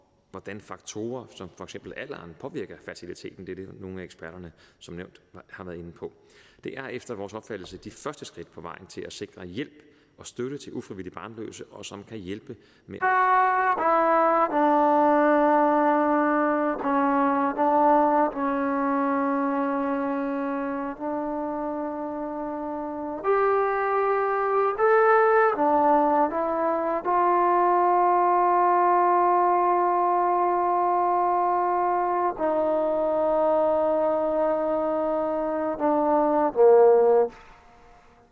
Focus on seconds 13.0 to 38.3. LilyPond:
\new Staff \with { instrumentName = "trombone" } { \time 4/4 \tempo 4 = 79 fis'4 e'4 d'2~ | d'4 cis'4 d'4 cis'4~ | cis'2~ cis'8 d'4.~ | d'4. g'2 a'8~ |
a'8 d'4 e'4 f'4.~ | f'1~ | f'4. dis'2~ dis'8~ | dis'2 d'4 ais4 | }